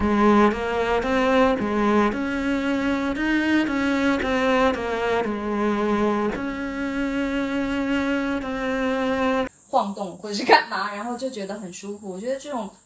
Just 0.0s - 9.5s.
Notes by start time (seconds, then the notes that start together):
0.00 G#3
0.52 A#3
1.02 C4
1.59 G#3
2.12 C#4
3.16 D#4
3.67 C#4
4.22 C4
4.74 A#3
5.24 G#3
6.34 C#4
8.42 C4